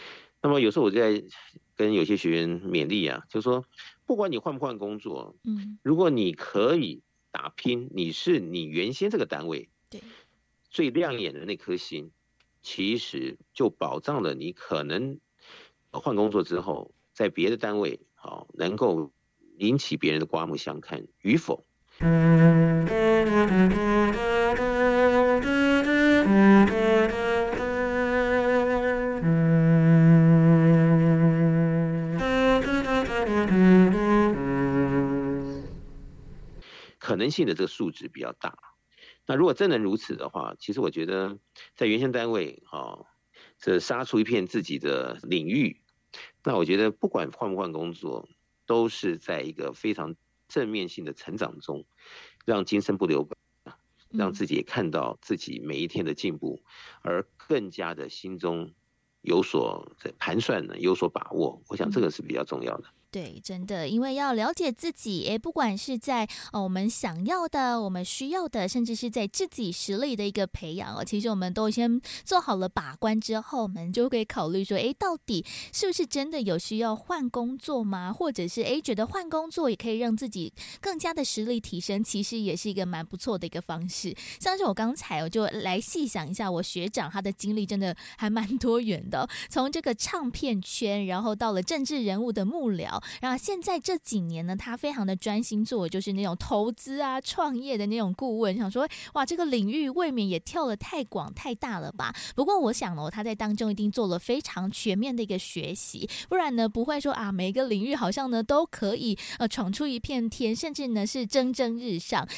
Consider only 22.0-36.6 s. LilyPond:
\new Staff \with { instrumentName = "cello" } { \time 4/4 \tempo 4 = 141 e2 a4 gis8 fis8 | gis4 ais4 b2 | cis'4 d'4 g4 a4 | ais4 b2.~ |
b4 e2.~ | e1 | c'4 cis'8 c'8 ais8 gis8 fis4 | gis4 cis2. | }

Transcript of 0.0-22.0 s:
那么有时候我在跟有些学员勉励啊，就是说。不管你换不换工作，嗯，如果你可以打拼，你是你原先这个单位对最亮眼的那颗星，其实就保障了你可能换工作之后，在别的单位好能够引起别人的刮目相看与否，